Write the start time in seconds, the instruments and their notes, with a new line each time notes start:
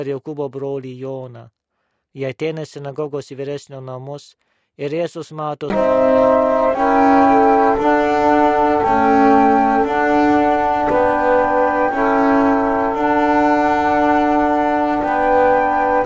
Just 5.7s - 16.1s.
5.70 double bass C4, trombone D#4, saxophone C5, flute E5
6.73 double bass C#4, trombone E4, saxophone A#4, flute G5
7.26 saxophone A4
7.77 double bass D4, trombone D4, flute F#5
8.82 trombone A3, double bass C#4, flute G5
9.84 double bass D4, trombone D4, flute F#5
10.87 double bass B3, saxophone B4, flute G5
11.90 double bass C#4, trombone E4, saxophone A4
12.94 double bass D4, trombone D4, flute F#5
15.01 double bass B3, saxophone B4, flute G5